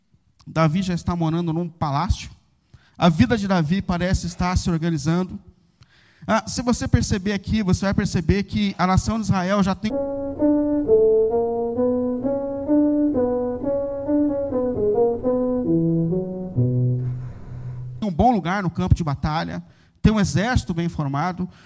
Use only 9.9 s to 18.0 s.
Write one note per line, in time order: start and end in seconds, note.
9.90 10.36 C#4
10.39 10.84 D4
10.86 11.30 A3
11.30 11.75 A#3
11.75 12.21 B3
12.23 12.66 C#4
12.66 13.12 D4
13.14 13.60 B3
13.62 14.06 C#4
14.06 14.28 D4
14.28 14.51 C#4
14.52 14.74 B3
14.75 14.94 G#3
14.94 15.17 A#3
15.23 15.64 B3
15.64 16.09 E3
16.09 16.55 F#3
16.55 17.01 B2